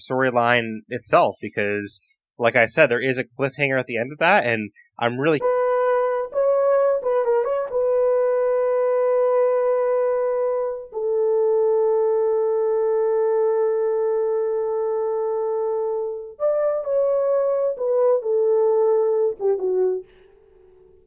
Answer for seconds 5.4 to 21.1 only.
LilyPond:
\new Staff \with { instrumentName = "horn" } { \time 4/4 \tempo 4 = 131 b'2 cis''4. b'8 | ais'8 cis''8 b'2.~ | b'1 | a'1~ |
a'1~ | a'1 | d''4 cis''2 b'4 | a'2~ a'8 g'8 fis'4 | }